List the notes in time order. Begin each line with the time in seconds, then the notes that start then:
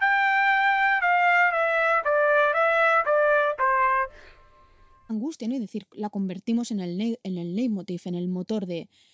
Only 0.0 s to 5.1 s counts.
0.00 G5
1.01 F5
1.51 E5
2.04 D5
2.53 E5
3.05 D5
3.58 C5